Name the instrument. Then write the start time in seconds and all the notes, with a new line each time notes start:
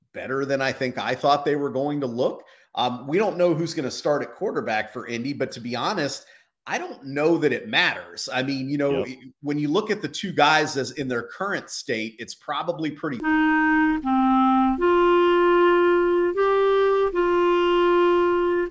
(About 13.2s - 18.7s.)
clarinet
13.20 D#4
14.02 C4
14.78 F4
16.33 G4
17.12 F4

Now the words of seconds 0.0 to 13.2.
better than I think I thought they were going to look. Um, we don't know who's going to start at quarterback for Indy, but to be honest, I don't know that it matters. I mean, you know, yep. when you look at the two guys as in their current state, it's probably pretty